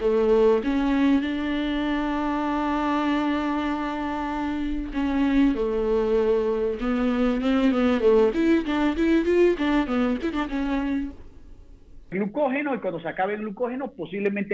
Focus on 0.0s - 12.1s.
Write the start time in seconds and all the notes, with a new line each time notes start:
0.00 A3
0.63 C#4
1.21 D4
4.93 C#4
5.55 A3
6.80 B3
7.41 C4
7.71 B3
8.00 A3
8.34 E4
8.65 D4
8.96 E4
9.25 F4
9.58 D4
9.86 B3
10.22 E4
10.32 D4
10.48 C#4